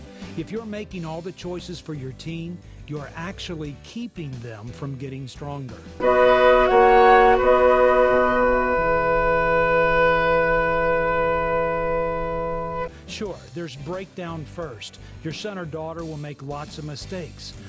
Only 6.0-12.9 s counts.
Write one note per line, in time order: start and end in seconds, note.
6.00 6.69 B3
6.00 8.76 F#4
6.00 6.69 B4
6.00 6.67 D#5
6.67 7.39 A#3
6.67 7.37 C#5
6.67 7.36 F#5
7.37 8.08 B3
7.37 12.88 B4
7.37 8.43 D#5
8.08 8.76 B2
8.43 12.88 E5
8.76 12.88 E3
8.76 12.88 G#4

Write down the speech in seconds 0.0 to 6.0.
If you're making all the choices for your teen, you're actually keeping them from getting stronger.